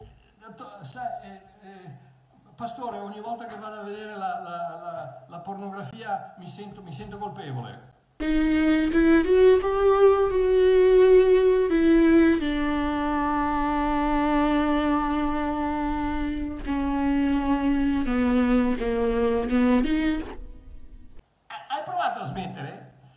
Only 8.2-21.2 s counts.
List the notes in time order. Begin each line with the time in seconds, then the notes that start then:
8.20 D#4
8.92 E4
9.24 F#4
9.62 G4
10.30 F#4
11.69 E4
12.40 D4
16.66 C#4
18.06 B3
18.79 A#3
19.49 B3
19.84 D#4